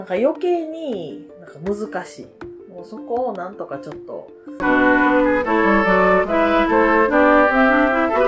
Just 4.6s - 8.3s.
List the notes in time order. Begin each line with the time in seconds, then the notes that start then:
4.60 B2 D4 F#4 B4
5.03 B3
5.24 G#4
5.44 A3 E4 A4 C#5
5.63 G3
5.84 F#3 F#4 D5
6.23 G#3 E4 B4 E5
6.67 A3 A4 C5
7.06 B3 D4 G4 D5
7.48 C4 E5
7.68 D4
7.91 E4
8.08 B3 F#4 A4
8.19 G4 B4